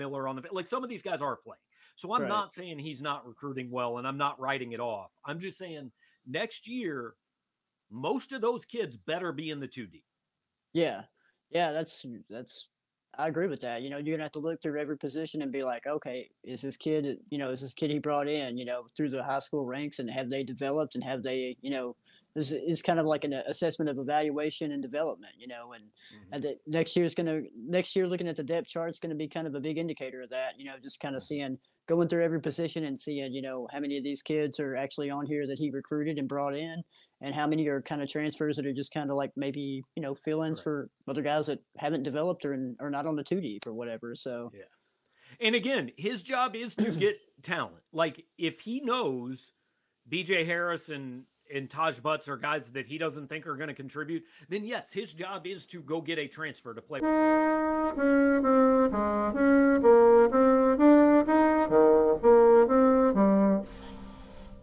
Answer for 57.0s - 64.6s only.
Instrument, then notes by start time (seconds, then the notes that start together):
bassoon
57.00 D#4
57.96 C#4
58.42 C4
58.91 G#3
59.33 C#4
59.82 A#3
60.30 C4
60.77 D4
61.26 D#4
61.69 D#3
62.22 A#3
62.67 C4
63.14 G3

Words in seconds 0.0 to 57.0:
Miller on the field. Like some of these guys are playing. So I'm right. not saying he's not recruiting well and I'm not writing it off. I'm just saying next year, most of those kids better be in the 2D. Yeah. Yeah, that's that's I agree with that. You know, you're gonna have to look through every position and be like, okay, is this kid, you know, is this kid he brought in, you know, through the high school ranks, and have they developed, and have they, you know, is is kind of like an assessment of evaluation and development, you know, and mm-hmm. and the, next year is gonna next year looking at the depth chart is gonna be kind of a big indicator of that, you know, just kind of seeing going through every position and seeing, you know, how many of these kids are actually on here that he recruited and brought in, and how many are kind of transfers that are just kind of like maybe you know fill-ins right. for other guys that haven't developed or or not on the two deep or whatever. So yeah, and again, his job is to get talent. Like if he knows B.J. Harris and and Taj Butts are guys that he doesn't think are going to contribute, then yes, his job is to go get a transfer to play